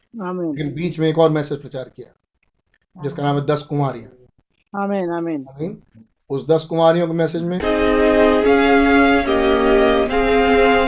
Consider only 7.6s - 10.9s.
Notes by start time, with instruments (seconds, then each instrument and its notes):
7.60 cello C4, viola D#4, violin G#4 D#5
8.42 viola C#4, cello C#4, violin F5
9.25 viola A#3, violin G4 D#5
10.08 cello C4, viola C4, violin G#4 F5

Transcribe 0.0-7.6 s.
लेकिन बीच में एक और मैसेज प्रचार किया। जिसका नाम है दस कुमारियाँ. Amen. आमीन उस दस कुमारियों के मैसेज में.